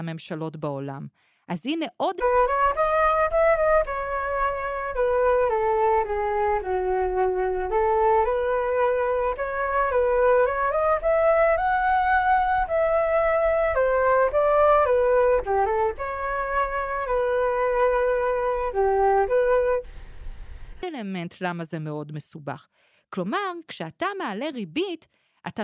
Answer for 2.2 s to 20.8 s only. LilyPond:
\new Staff \with { instrumentName = "flute" } { \time 4/4 \tempo 4 = 109 b'8 cis''8 dis''4 e''8 dis''8 cis''4~ | cis''4 b'4 a'4 gis'4 | fis'2 a'4 b'4~ | b'4 cis''4 b'4 cis''8 dis''8 |
e''4 fis''2 e''4~ | e''4 c''4 d''4 b'4 | g'8 a'8 cis''2 b'4~ | b'2 g'4 b'4 | }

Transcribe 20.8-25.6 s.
אלמנט למה זה מאוד מסובך. כלומר, כשאתה מעלה ריבית, אתה